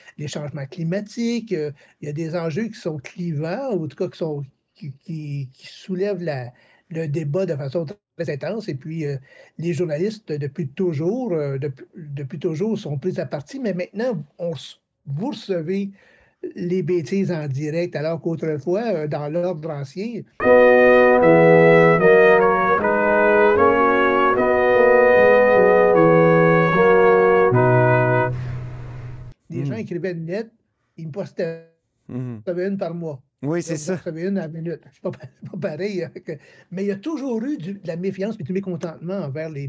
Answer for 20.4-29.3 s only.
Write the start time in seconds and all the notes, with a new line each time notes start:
20.40 B3 F#4 D#5
21.21 E3 G#4 E5
21.98 F#3 A#3 A#4 D#5
22.40 C#5
22.76 G#3 D#4 G#4
22.82 B4
23.55 A#3 C#4 C#5
23.77 F#4
24.34 B3 D#5
24.75 A#3
25.15 G#3 G#4
25.54 F#3
25.94 E3 C#5
26.72 F#3 A#3 F#4
27.51 B2 D#4 B4